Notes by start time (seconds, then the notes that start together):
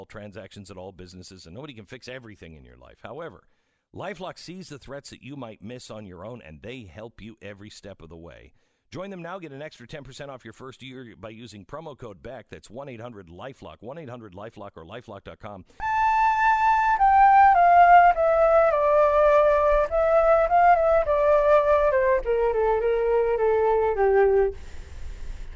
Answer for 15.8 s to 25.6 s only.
15.80 A5
16.98 G5
17.54 F5
18.15 E5
18.70 D5
19.89 E5
20.48 F5
20.75 E5
21.05 D5
21.91 C5
22.24 A#4
22.53 A4
22.80 A#4
23.37 A4
23.95 G4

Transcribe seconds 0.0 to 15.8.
transactions at all businesses, and nobody can fix everything in your life. However, Lifelock sees the threats that you might miss on your own, and they help you every step of the way. Join them now. Get an extra 10% off your first year by using promo code BECK. That's 1 800 Lifelock, 1 800 Lifelock, or lifelock.com.